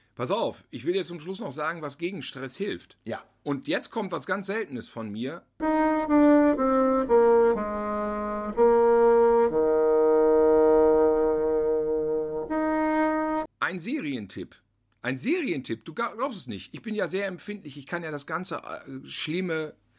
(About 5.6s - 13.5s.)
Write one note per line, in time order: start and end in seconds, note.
5.60 6.07 D#4
6.07 6.56 D4
6.56 7.05 C4
7.08 7.54 A#3
7.54 8.53 G#3
8.56 9.49 A#3
9.49 12.45 D#3
12.49 13.46 D#4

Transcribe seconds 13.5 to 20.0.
Ein Serientipp. Ein Serientipp, du glaubst es nicht. Ich bin ja sehr empfindlich. Ich kann ja das ganze äh, schlimme